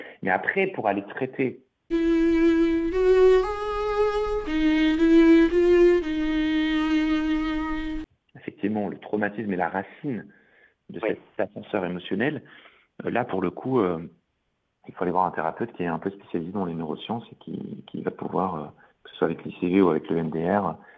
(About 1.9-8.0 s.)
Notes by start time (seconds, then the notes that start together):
1.90 E4
2.92 F#4
3.43 G#4
4.46 D#4
4.98 E4
5.50 F4
6.02 D#4